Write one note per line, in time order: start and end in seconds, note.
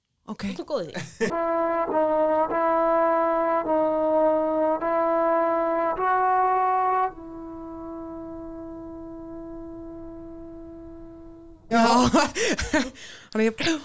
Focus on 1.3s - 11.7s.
1.30 1.88 E4
1.91 2.49 D#4
2.50 3.65 E4
3.65 4.80 D#4
4.80 5.96 E4
5.96 7.10 F#4
7.10 11.71 E4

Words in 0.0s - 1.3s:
ok. Þú góð í því.